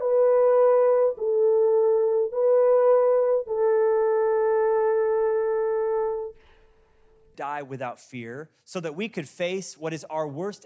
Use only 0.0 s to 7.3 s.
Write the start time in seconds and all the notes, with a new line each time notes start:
0.00 B4
1.17 A4
2.32 B4
3.46 A4